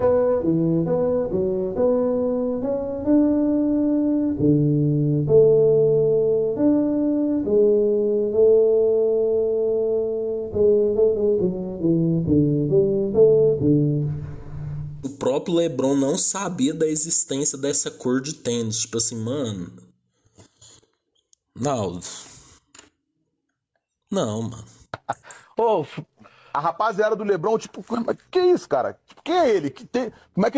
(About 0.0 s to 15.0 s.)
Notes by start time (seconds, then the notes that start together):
0.00 B3
0.43 E3
0.86 B3
1.31 F#3
1.76 B3
2.62 C#4
3.04 D4
4.39 D3
5.27 A3
6.56 D4
7.45 G#3
8.32 A3
10.53 G#3
10.95 A3
11.15 G#3
11.40 F#3
11.80 E3
12.26 D3
12.69 G3
13.13 A3
13.60 D3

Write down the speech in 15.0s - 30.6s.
o próprio LeBron não sabia da existência dessa cor de tênis. Tipo assim, mano. Não. Não, mano. Ô, oh, a rapaziada do Lebron, tipo, que é isso, cara? Tipo, quem é ele? Que tem... Como é que